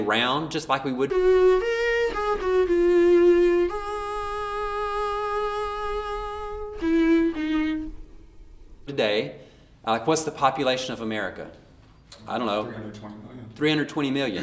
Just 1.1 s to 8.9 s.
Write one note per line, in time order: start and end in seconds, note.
1.10 1.61 F#4
1.61 2.13 A#4
2.13 2.39 G#4
2.41 2.67 F#4
2.67 3.69 F4
3.69 6.79 G#4
6.81 7.33 E4
7.35 7.87 D#4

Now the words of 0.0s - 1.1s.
round just like we would